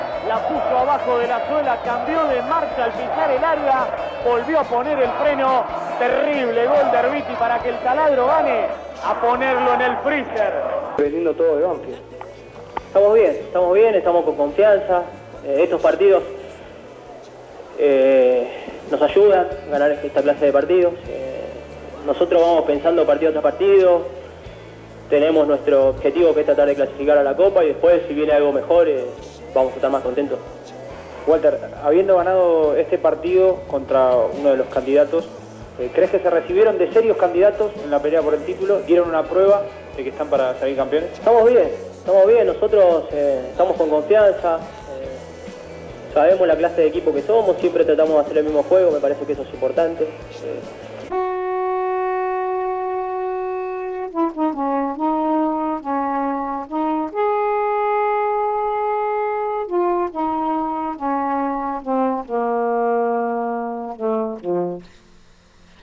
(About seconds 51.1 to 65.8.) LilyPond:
\new Staff \with { instrumentName = "saxophone" } { \time 4/4 \tempo 4 = 140 fis'1~ | fis'2. e'8 dis'8 | cis'4 dis'2 cis'4~ | cis'4 dis'4 gis'2~ |
gis'1 | f'4 dis'2 cis'4~ | cis'4 c'4 ais2~ | ais2 a4 f4 | }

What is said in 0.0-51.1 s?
La puso abajo de la suela, cambió de marcha al pisar el área, volvió a poner el freno. Terrible gol de Herbiti para que el taladro gane a ponerlo en el freezer. Vendiendo todo de Banfield. Estamos bien, estamos bien, estamos con confianza. Eh, estos partidos eh, nos ayudan a ganar esta clase de partidos. Eh, nosotros vamos pensando partido tras partido. Tenemos nuestro objetivo que es tratar de clasificar a la Copa y después, si viene algo mejor, vamos a estar más contentos. Walter, habiendo ganado este partido contra uno de los candidatos, ¿crees que se recibieron de serios candidatos en la pelea por el título? ¿Dieron una prueba de que están para salir campeones? Estamos bien, estamos bien, nosotros eh, estamos con confianza, eh, sabemos la clase de equipo que somos, siempre tratamos de hacer el mismo juego, me parece que eso es importante.